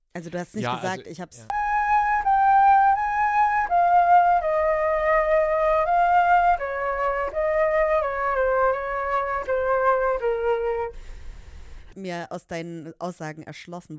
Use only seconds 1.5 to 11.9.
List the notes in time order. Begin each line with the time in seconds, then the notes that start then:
1.50 G#5
2.24 G5
2.95 G#5
3.69 F5
4.40 D#5
5.85 F5
6.58 C#5
7.32 D#5
8.02 C#5
8.35 C5
8.72 C#5
9.47 C5
10.20 A#4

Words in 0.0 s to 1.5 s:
Also du hast nicht Ja, gesagt, also, ich habe es ja.